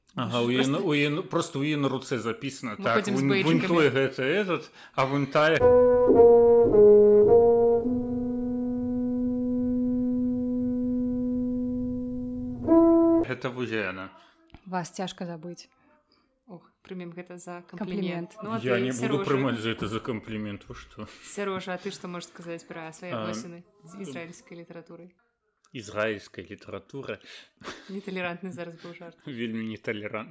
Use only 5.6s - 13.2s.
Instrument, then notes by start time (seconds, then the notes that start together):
tuba
5.60 B3
6.14 A#3
6.71 G#3
7.27 A#3
7.82 B3
12.67 E4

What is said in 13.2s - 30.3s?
гэта вузена вас цяжка забыць Ох прымем гэта за Камплімент. ну, я ты, не буду Сярожа? прымаць за это за камплімент вы што Сярожа, а ты што можаш сказаць пра свае адносіны з ізраільскай літаратурай ізраільская літаратура неталерантны зараз быў жарт. Вельмі неталеран...